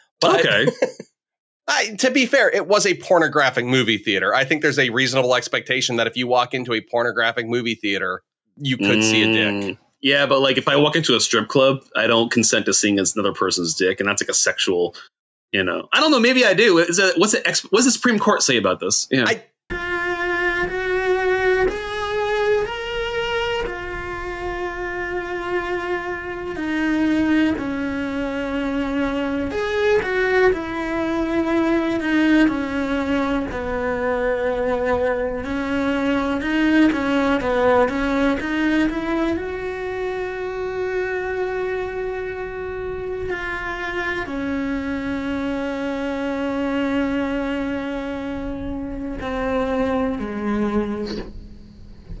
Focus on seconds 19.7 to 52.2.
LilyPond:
\new Staff \with { instrumentName = "cello" } { \time 4/4 \tempo 4 = 61 f'4 fis'4 gis'4 ais'4 | f'2. dis'4 | cis'2 gis'8 fis'8 e'4~ | e'8 dis'8 cis'4 b2 |
cis'4 dis'8 cis'8 b8 cis'8 dis'8 e'8 | fis'1 | f'4 cis'2.~ | cis'2 c'4 gis4 | }